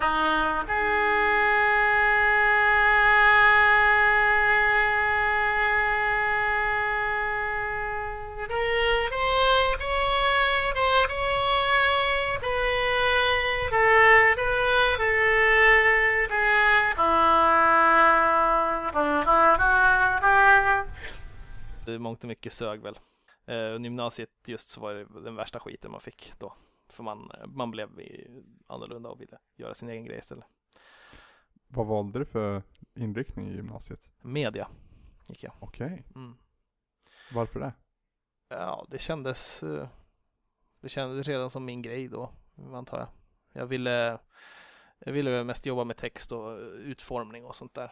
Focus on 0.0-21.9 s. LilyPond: \new Staff \with { instrumentName = "oboe" } { \time 4/4 \tempo 4 = 92 dis'4 gis'2.~ | gis'1~ | gis'1~ | gis'4 ais'4 c''4 cis''4~ |
cis''8 c''8 cis''2 b'4~ | b'4 a'4 b'4 a'4~ | a'4 gis'4 e'2~ | e'4 d'8 e'8 fis'4 g'4 | }